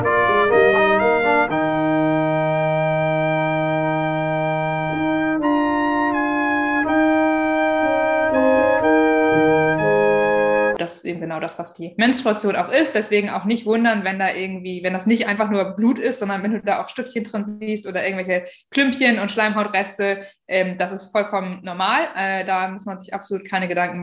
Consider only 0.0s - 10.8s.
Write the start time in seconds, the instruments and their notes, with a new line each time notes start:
0.00 tuba A#3, trombone F4, horn A#4, trumpet D5
0.27 tuba G#3
0.48 tuba G3, trombone A#3, trumpet D#5
0.77 trombone D#4
0.99 tuba A#3, trumpet F5
1.23 trombone D4
1.48 tuba D#3, trombone D#4, trumpet G5
4.92 tuba D#4
5.38 tuba D4, trombone F4, trumpet A#5
6.13 trumpet G#5
6.83 trombone D#4, tuba D#4, trumpet G5
7.82 tuba C#4
8.32 tuba C4, horn C5, trumpet G#5
8.57 tuba C#4
8.81 tuba D#4, horn A#4, trumpet G5
9.32 tuba D#3
9.77 tuba G#3, horn C5, trumpet G#5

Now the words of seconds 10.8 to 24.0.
das ist eben genau das, was die Menstruation auch ist. Deswegen auch nicht wundern, wenn da irgendwie, wenn das nicht einfach nur Blut ist, sondern wenn du da auch Stückchen drin siehst oder irgendwelche Klümpchen und Schleimhautreste. Ähm, das ist vollkommen normal. Äh, da muss man sich absolut keine Gedanken